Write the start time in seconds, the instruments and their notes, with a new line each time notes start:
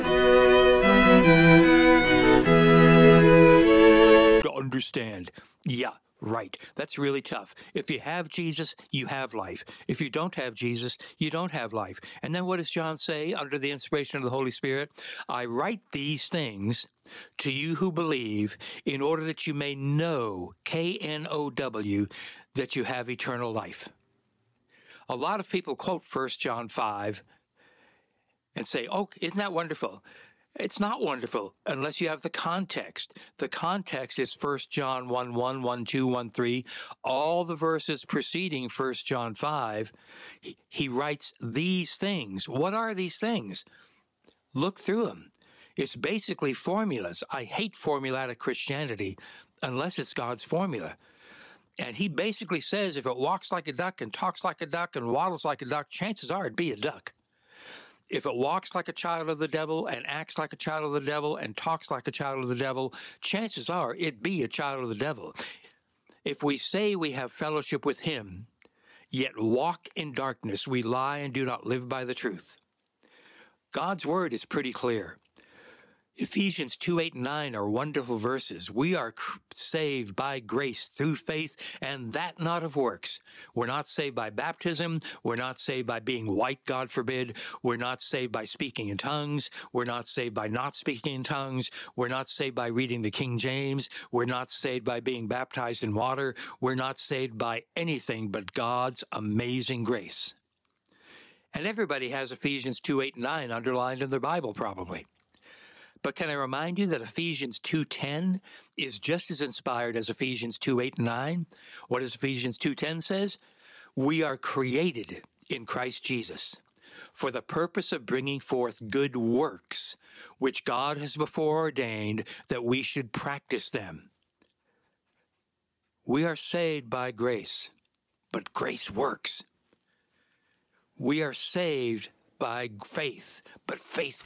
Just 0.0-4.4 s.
0.00 cello B3, viola F#4, violin B4 D#5
0.81 cello G3, viola B3, violin E5
1.04 cello F#3
1.23 cello E3, viola E4, violin G5
1.62 cello B3, violin F#5
2.03 cello B2, viola D#4
2.20 violin A4
2.44 cello E3, viola B3, violin G#4 E5
3.22 viola E4, violin B4
3.60 cello A3, violin A4 C#5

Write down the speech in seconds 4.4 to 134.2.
to understand. Yeah, Right. That's really tough. If you have Jesus, you have life. If you don't have Jesus, you don't have life. And then what does John say under the inspiration of the Holy Spirit? I write these things to you who believe in order that you may know, K N O W, that you have eternal life. A lot of people quote 1 John 5 and say, Oh, isn't that wonderful? It's not wonderful unless you have the context. The context is 1 John 1 1, 1 2, 1 3. All the verses preceding 1 John 5, he, he writes these things. What are these things? Look through them. It's basically formulas. I hate formulatic Christianity unless it's God's formula. And he basically says if it walks like a duck and talks like a duck and waddles like a duck, chances are it'd be a duck. If it walks like a child of the devil and acts like a child of the devil and talks like a child of the devil, chances are it be a child of the devil. If we say we have fellowship with him, yet walk in darkness, we lie and do not live by the truth. God's word is pretty clear. Ephesians 2 8 and 9 are wonderful verses. We are saved by grace through faith, and that not of works. We're not saved by baptism. We're not saved by being white, God forbid. We're not saved by speaking in tongues. We're not saved by not speaking in tongues. We're not saved by reading the King James. We're not saved by being baptized in water. We're not saved by anything but God's amazing grace. And everybody has Ephesians 2 8 and 9 underlined in their Bible, probably. But can I remind you that Ephesians 2:10 is just as inspired as Ephesians 2:8 and 9? What does Ephesians 2:10 says? We are created in Christ Jesus for the purpose of bringing forth good works which God has before ordained that we should practice them. We are saved by grace, but grace works. We are saved by faith, but faith